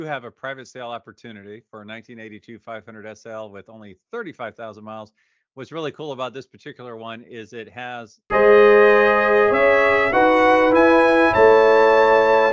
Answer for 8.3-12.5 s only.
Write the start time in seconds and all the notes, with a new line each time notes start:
8.30 G#3 G#4 C5 D#5
9.49 C#4 C#5 E5
10.12 D#4 F#4 B4 F#5
10.71 E4 G#5
11.32 A3 C#5 A5